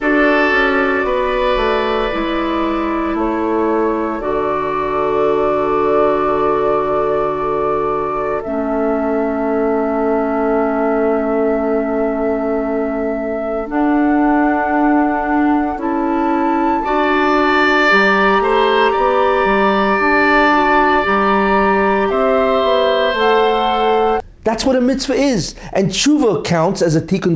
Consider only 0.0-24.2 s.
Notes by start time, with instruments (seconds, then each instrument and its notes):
0.00 bassoon D4, clarinet F#4, oboe A4, flute D5
0.51 bassoon C#4
1.04 bassoon B3, oboe B4
1.56 bassoon A3
2.11 bassoon G#3, clarinet E4
3.14 bassoon A3, oboe A4, flute C#5
4.20 bassoon D3, clarinet F#4, flute D5
8.42 bassoon A3, clarinet C#4, flute E5
13.67 clarinet D4, bassoon D4, flute F#5
15.76 bassoon C#4, clarinet E4, flute A5
16.84 bassoon D4, clarinet F#4, oboe D5
17.88 bassoon G3, clarinet G4, flute A#5
18.39 bassoon A3, oboe C5
18.92 bassoon B3, oboe D5
19.44 bassoon G3
19.99 bassoon D4, flute A5
20.52 clarinet F#4
21.02 bassoon G3, clarinet G4, flute A#5
22.09 bassoon C4, oboe C5, flute E5
22.62 bassoon B3
23.13 bassoon A3, clarinet A4, flute F#5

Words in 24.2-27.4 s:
That's what a mitzvah is. And tshuva counts as a tikkun